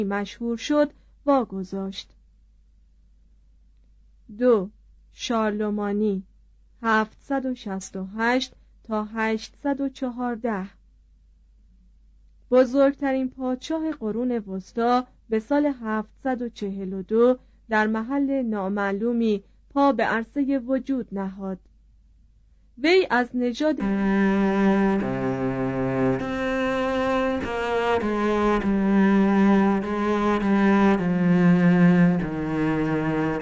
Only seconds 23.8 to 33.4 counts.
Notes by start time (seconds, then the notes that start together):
23.80 G3
25.02 C3
26.19 C4
27.44 A#3
28.01 G#3
28.62 G3
29.82 G#3
30.41 G3
30.98 F3
32.21 D#3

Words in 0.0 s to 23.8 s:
مشهور شد واگذاشت. دو شارلومانی 768 تا 814 بزرگترین پادشاه قرون وسطا به سال 742 در محل نامعلومی پا به عرصه وجود نهاد. وی از نژاد